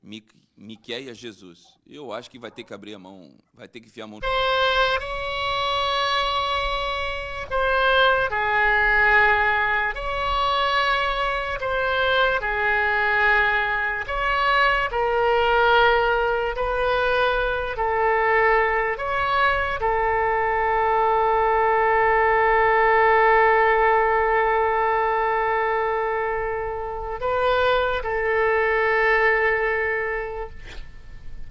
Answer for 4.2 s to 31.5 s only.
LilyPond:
\new Staff \with { instrumentName = "oboe" } { \time 4/4 \tempo 4 = 73 c''4 cis''2. | c''4 gis'2 cis''4~ | cis''4 c''4 gis'2 | cis''4 ais'2 b'4~ |
b'8 a'4. cis''4 a'4~ | a'1~ | a'1 | b'4 a'2. | }